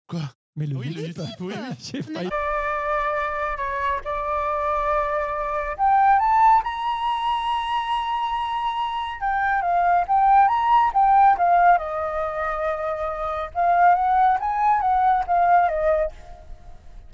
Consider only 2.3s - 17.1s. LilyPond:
\new Staff \with { instrumentName = "flute" } { \time 4/4 \tempo 4 = 139 d''2. cis''4 | d''1 | g''4 a''4 ais''2~ | ais''1 |
g''4 f''4 g''4 ais''4 | g''4 f''4 dis''2~ | dis''2 f''4 fis''4 | gis''4 fis''4 f''4 dis''4 | }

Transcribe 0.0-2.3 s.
Quoi? Mais le Oui, le oui, oui. J'ai failli.